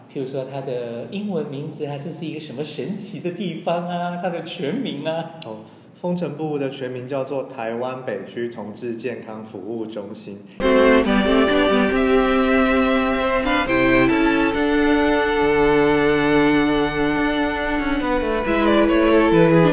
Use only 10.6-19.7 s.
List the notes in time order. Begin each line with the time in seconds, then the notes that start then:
10.60 A3 C4 F#4 C5
11.04 G3 B3 G4 D5
11.24 A3 C4
11.49 B3 D4
11.69 G3 B3
11.88 C4
11.95 E5
13.20 C5
13.44 D4 B4 F5
13.66 C3 E4 C5 G5
14.08 C#4 A4 A5
14.53 D4 F#5
15.42 D3
17.16 D4
17.80 C#4
18.00 B3 B4
18.21 A3
18.46 G#3 E4 E5
18.65 D5
18.88 A3 C#5
19.11 A4
19.31 E3 B4
19.50 G#4
19.63 D4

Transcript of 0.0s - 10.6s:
譬如说它的英文名字啊，这是一个什么神奇的地方啊？它的全名啊？哦，风城部屋的全名叫做台湾北区同志健康服务中心